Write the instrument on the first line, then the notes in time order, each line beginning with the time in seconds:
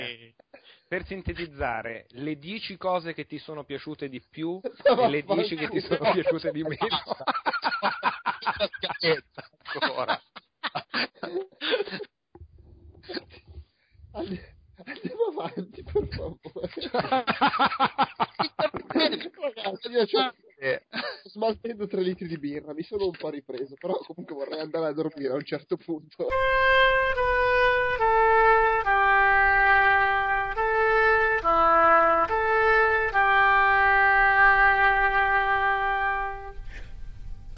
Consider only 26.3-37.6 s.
oboe
26.30 C5
27.15 B4
27.98 A4
28.84 G4
30.55 A4
31.42 E4
32.29 A4
33.12 G4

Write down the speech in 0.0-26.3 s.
che... Per sintetizzare, le 10 cose che ti sono piaciute di più Ma e le 10 che ti sono piaciute di meno. Ancora. And- Andiamo avanti, per favore. Sto smaltendo tre litri di birra, mi sono un po' ripreso, però comunque vorrei andare a dormire a un certo punto.